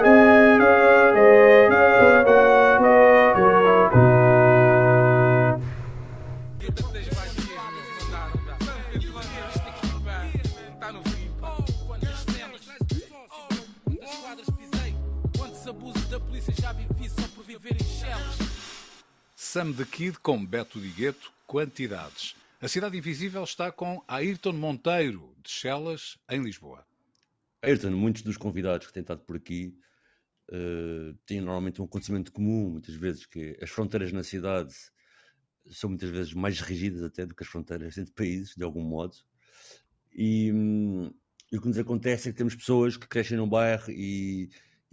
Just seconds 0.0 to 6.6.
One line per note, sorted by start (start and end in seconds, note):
0.00 0.59 C4
0.00 2.22 G#4
0.00 0.56 D#5
0.00 0.59 G#5
0.59 1.13 C#4
0.59 1.14 C#5
0.59 1.14 F5
1.13 1.68 G#3
1.13 1.70 C5
1.13 1.70 D#5
1.68 1.96 C#4
1.68 2.82 C#5
1.68 2.25 F5
1.99 2.24 B3
2.24 2.78 A#3
2.24 3.64 F#4
2.24 2.81 F#5
2.78 3.34 B3
2.78 3.37 B4
2.78 3.34 D#5
3.34 3.90 F#3
3.34 3.91 A#4
3.34 3.89 C#5
3.64 3.92 E4
3.90 5.60 B2
3.90 5.60 D#4
3.90 5.58 F#4
3.90 5.57 B4